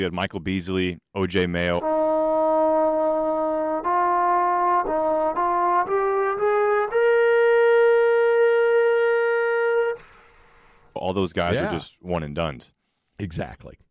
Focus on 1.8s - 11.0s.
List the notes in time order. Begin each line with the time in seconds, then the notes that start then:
1.80 D#4
3.83 F4
4.86 D#4
5.35 F4
5.86 G4
6.38 G#4
6.91 A#4